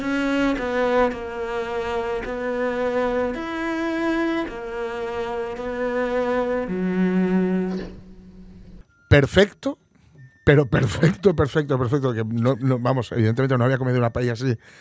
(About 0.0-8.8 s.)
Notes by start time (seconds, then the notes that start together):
0.00 C#4
0.58 B3
1.11 A#3
2.25 B3
3.34 E4
4.47 A#3
5.57 B3
6.67 F#3